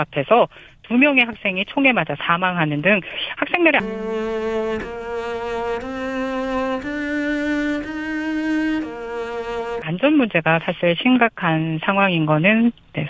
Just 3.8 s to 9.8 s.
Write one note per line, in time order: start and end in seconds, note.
3.80 4.80 A3
4.81 5.81 A#3
5.81 6.81 C4
6.82 7.82 D4
7.83 8.81 D#4
8.81 9.81 A#3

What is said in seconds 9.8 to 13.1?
안전 문제가 사실 심각한 상황인 거는 네,